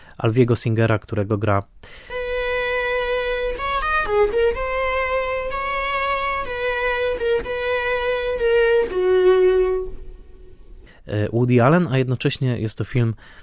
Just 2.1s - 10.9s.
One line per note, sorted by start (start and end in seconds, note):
2.10 3.55 B4
3.58 3.82 C#5
3.82 4.05 D#5
4.05 4.30 G#4
4.32 4.54 A#4
4.54 5.50 C5
5.50 6.45 C#5
6.45 7.17 B4
7.19 7.43 A#4
7.44 8.39 B4
8.39 8.87 A#4
8.90 9.87 F#4